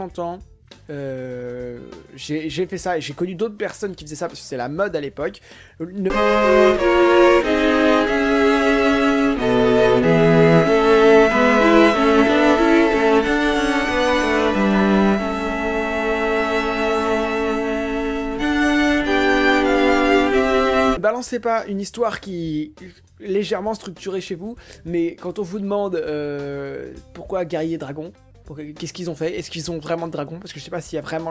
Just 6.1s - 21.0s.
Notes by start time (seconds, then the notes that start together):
6.10 G#3 G#4 C5 D#5
6.43 F#4
6.75 A#3 F4 A#4 C#5
7.42 C4 D#4 G#4 D#5
8.06 C#4 E5
9.36 B2 B3 A4 D#5
10.02 E3 G#4 E5
10.63 A3 C#4 A4
11.29 G#3 B3 B4
11.60 E4
11.93 A3 C#4 A4
12.27 B3 D4
12.57 C#4 E4
12.91 A3 C#4
13.21 D4 F#5
13.55 C#4
13.89 B3 B4
14.21 A3
14.54 G3 E5
15.17 A3 C#4 A4
18.37 D4 F#5
19.04 B3 G4 G5
19.64 F5
20.31 C4 E5